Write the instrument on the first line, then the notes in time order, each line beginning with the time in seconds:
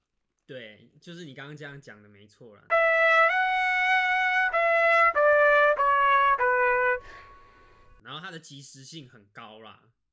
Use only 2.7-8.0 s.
trumpet
2.70 E5
3.29 F#5
4.52 E5
5.15 D5
5.77 C#5
6.38 B4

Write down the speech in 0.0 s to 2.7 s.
对，就是你刚刚这样讲的没错啦。